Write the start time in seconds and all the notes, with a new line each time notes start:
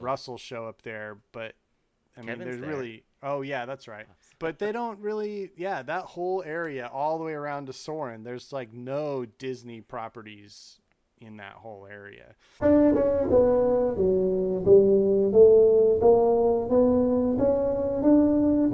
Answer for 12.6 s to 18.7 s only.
12.61 D4
12.94 C#4
13.30 B3
13.96 F#3
14.65 G3
15.32 A3
16.01 A#3
16.69 B3
17.38 C#4
18.02 D4